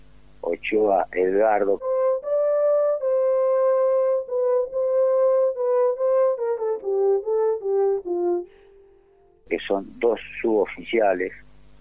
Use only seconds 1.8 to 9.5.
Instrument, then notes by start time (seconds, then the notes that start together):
horn
1.80 C5
2.22 D5
3.01 C5
4.28 B4
4.72 C5
5.55 B4
5.96 C5
6.38 A#4
6.58 A4
6.82 G4
7.23 A4
7.60 G4
8.05 F4